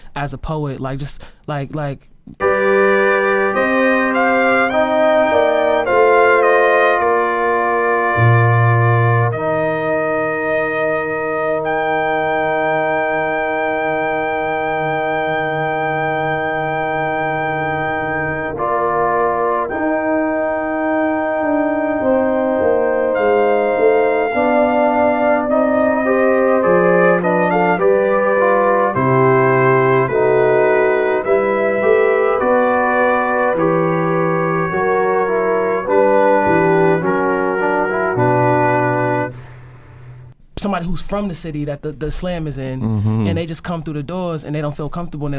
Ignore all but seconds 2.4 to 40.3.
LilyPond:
<<
  \new Staff \with { instrumentName = "trumpet" } { \time 4/4 \tempo 4 = 52 d''4 dis''8 f''8 g''4 f''8 dis''8 | d''2 dis''2 | g''1~ | g''2 d''4 g''4~ |
g''2 f''2 | dis''4 d''8 dis''16 f''16 d''4 c''4 | b'4 e''4 d''4 cis''4~ | cis''4 b'4 ais'4 b'4 | }
  \new Staff \with { instrumentName = "horn" } { \time 4/4 b'4 c''4 dis''8 d''8 c''4 | ais'1~ | ais'1~ | ais'1~ |
ais'4 c''2 d''4~ | d''8 c''4 b'16 a'16 b'4 g'4 | fis'4 b'2. | ais'4 b'8 g'8 fis'2 | }
  \new Staff \with { instrumentName = "trombone" } { \time 4/4 g'2 dis'4 f'4~ | f'2 dis'2~ | dis'1~ | dis'2 f'4 dis'4~ |
dis'2. d'4 | dis'8 g'8 gis'8 d'8 g'8 f'8 e'4 | dis'4 e'8 g'8 fis'4 g'4 | fis'8 e'8 d'4 cis'8 d'16 e'16 d'4 | }
  \new Staff \with { instrumentName = "tuba" } { \time 4/4 g4 c'4. ais8 a4 | ais4 ais,4 dis2~ | dis1~ | dis2 ais4 dis'4~ |
dis'8 d'8 c'8 ais8 gis8 a8 b4 | c'4 f4 g4 c4 | a4 g8 a8 b4 e4 | fis4 g8 e8 fis4 b,4 | }
>>